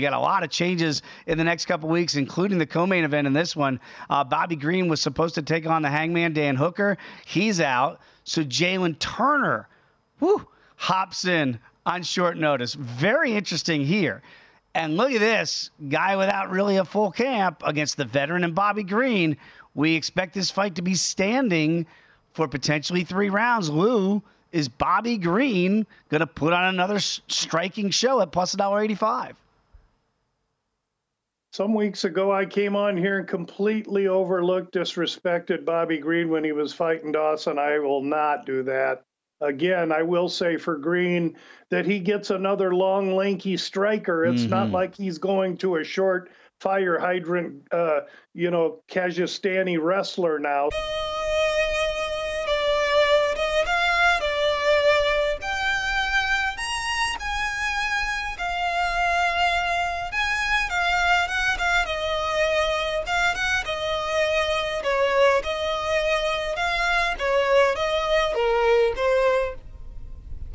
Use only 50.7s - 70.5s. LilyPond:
\new Staff \with { instrumentName = "violin" } { \time 4/4 \tempo 4 = 102 dis''2. d''4~ | d''8 dis''8 f''4 d''2 | g''2 ais''4 gis''4~ | gis''4 f''2. |
gis''4 f''4 fis''8 f''8 dis''4~ | dis''4 f''8 fis''8 dis''2 | cis''4 dis''2 f''4 | cis''4 dis''4 ais'4 c''4 | }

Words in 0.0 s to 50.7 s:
got a lot of changes in the next couple weeks, including the co main event in this one. Uh, Bobby Green was supposed to take on the hangman Dan Hooker. He's out. So Jalen Turner, whoo, hops in on short notice. Very interesting here. And look at this guy without really a full camp against the veteran and Bobby Green. We expect this fight to be standing for potentially three rounds. Lou, is Bobby Green going to put on another striking show at plus $1.85? Some weeks ago, I came on here and completely overlooked, disrespected Bobby Green when he was fighting Dawson. I will not do that again, I will say for Green that he gets another long, lanky striker. It's mm-hmm. not like he's going to a short fire hydrant, uh, you know, Kazakhstani wrestler now.